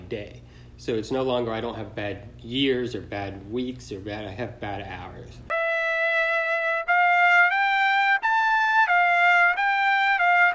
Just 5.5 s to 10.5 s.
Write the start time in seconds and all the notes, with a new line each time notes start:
5.50 E5
6.87 F5
7.50 G5
8.22 A5
8.87 F5
9.56 G5
10.19 F5